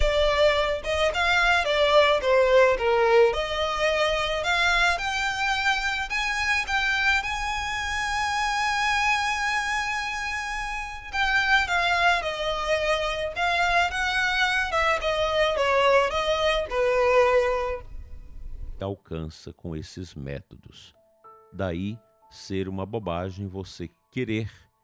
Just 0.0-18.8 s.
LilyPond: \new Staff \with { instrumentName = "violin" } { \time 4/4 \tempo 4 = 108 d''4. dis''8 f''4 d''4 | c''4 ais'4 dis''2 | f''4 g''2 gis''4 | g''4 gis''2.~ |
gis''1 | g''4 f''4 dis''2 | f''4 fis''4. e''8 dis''4 | cis''4 dis''4 b'2 | }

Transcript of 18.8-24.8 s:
alcança com esses métodos. Daí ser uma bobagem você querer